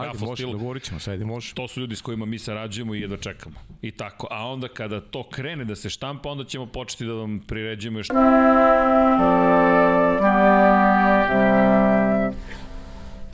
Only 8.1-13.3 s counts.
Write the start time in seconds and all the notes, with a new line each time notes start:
8.10 C4 E4 E5
9.17 F3 A4 D5
10.18 G3 B3 G4
11.26 C3 G3 E5